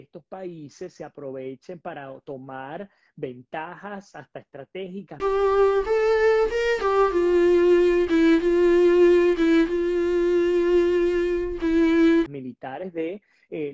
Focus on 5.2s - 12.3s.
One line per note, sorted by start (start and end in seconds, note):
5.20 5.84 G4
5.85 6.49 A4
6.50 6.80 A#4
6.80 7.11 G4
7.11 8.07 F4
8.09 8.40 E4
8.40 9.36 F4
9.37 9.67 E4
9.67 11.58 F4
11.61 12.25 E4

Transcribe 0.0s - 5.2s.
estos países se aprovechen para tomar ventajas hasta estratégicas